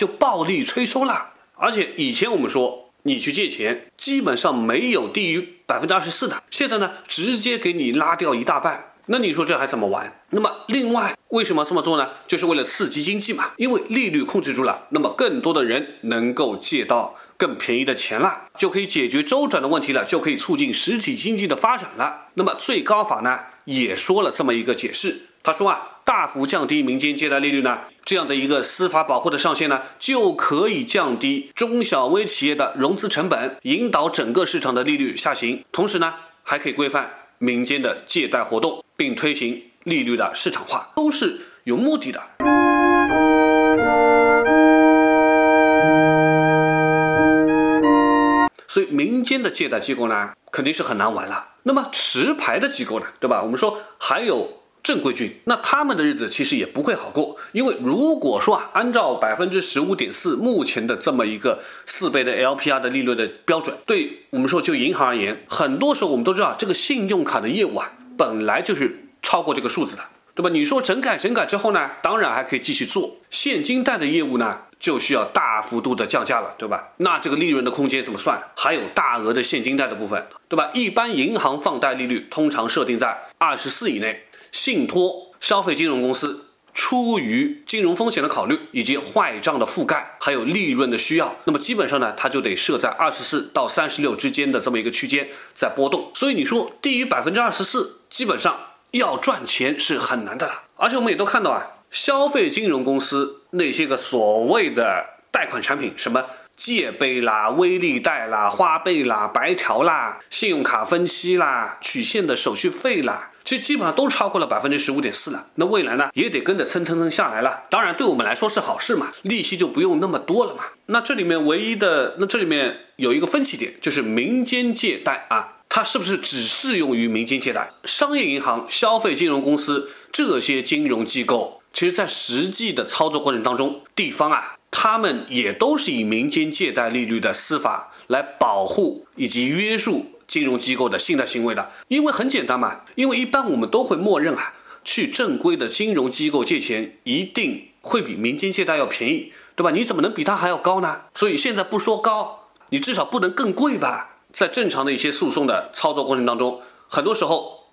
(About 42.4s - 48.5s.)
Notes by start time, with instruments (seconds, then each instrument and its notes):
42.40 tuba D4, trombone F4, horn F4, trumpet G#5
43.09 tuba D#4, trombone D#4, horn A#4, trumpet G5
43.77 tuba A#3, trombone D4, trumpet F5
44.44 trombone D#4, tuba D#4, trumpet G5
45.80 tuba D#3
47.15 tuba D#4
47.47 trumpet G#5
47.80 tuba D4, trombone F4, trumpet A#5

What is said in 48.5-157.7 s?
所以民间的借贷机构呢，肯定是很难玩了。那么持牌的机构呢，对吧？我们说还有正规军，那他们的日子其实也不会好过，因为如果说啊，按照百分之十五点四目前的这么一个四倍的 LPR 的利率的标准，对我们说就银行而言，很多时候我们都知道，这个信用卡的业务啊，本来就是超过这个数字的，对吧？你说整改整改之后呢，当然还可以继续做现金贷的业务呢。就需要大幅度的降价了，对吧？那这个利润的空间怎么算？还有大额的现金贷的部分，对吧？一般银行放贷利率通常设定在二十四以内，信托、消费金融公司出于金融风险的考虑，以及坏账的覆盖，还有利润的需要，那么基本上呢，它就得设在二十四到三十六之间的这么一个区间在波动。所以你说低于百分之二十四，基本上要赚钱是很难的了。而且我们也都看到啊。消费金融公司那些个所谓的贷款产品，什么借呗啦、微利贷啦、花呗啦、白条啦、信用卡分期啦、取现的手续费啦，其实基本上都超过了百分之十五点四了。那未来呢，也得跟着蹭蹭蹭下来了。当然，对我们来说是好事嘛，利息就不用那么多了嘛。那这里面唯一的，那这里面有一个分歧点，就是民间借贷啊，它是不是只适用于民间借贷？商业银行、消费金融公司这些金融机构。其实，在实际的操作过程当中，地方啊，他们也都是以民间借贷利率的司法来保护以及约束金融机构的信贷行为的。因为很简单嘛，因为一般我们都会默认啊，去正规的金融机构借钱一定会比民间借贷要便宜，对吧？你怎么能比它还要高呢？所以现在不说高，你至少不能更贵吧？在正常的一些诉讼的操作过程当中，很多时候。